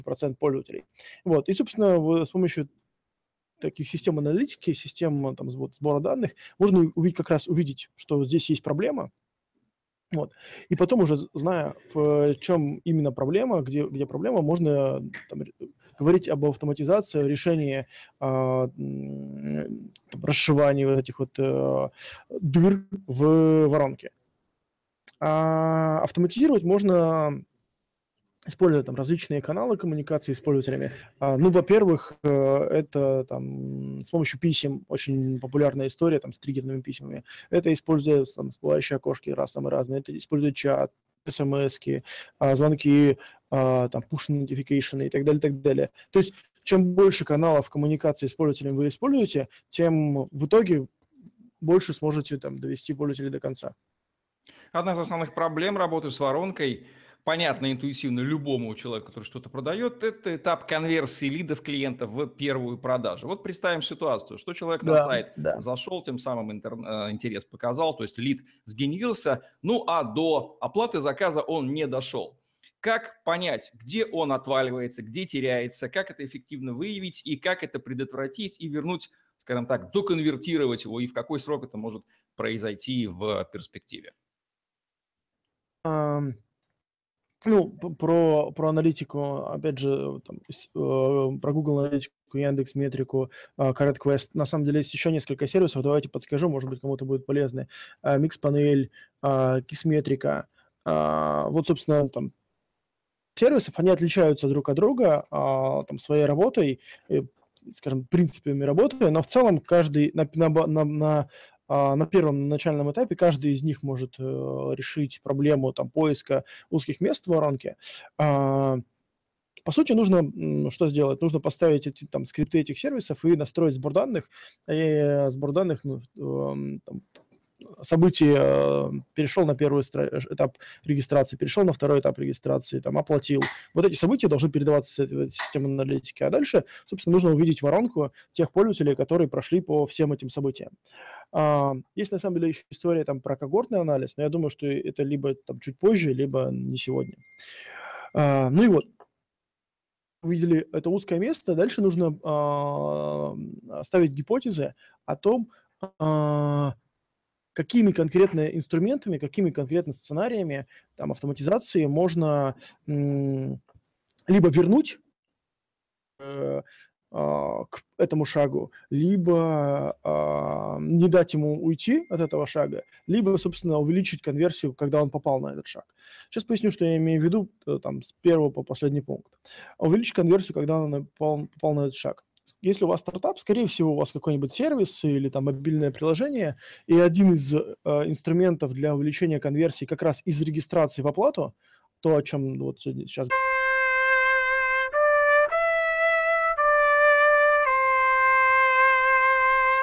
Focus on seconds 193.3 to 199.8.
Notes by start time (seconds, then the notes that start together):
193.30 C5
194.93 D5
195.50 E5
196.57 D5
197.65 C5